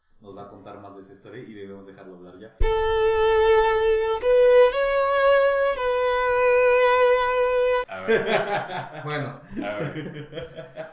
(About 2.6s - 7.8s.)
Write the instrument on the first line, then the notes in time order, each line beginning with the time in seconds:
violin
2.62 A4
4.21 B4
4.72 C#5
5.76 B4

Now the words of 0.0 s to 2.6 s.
nos va a contar más de esa historia y debemos dejarlo hablar ya.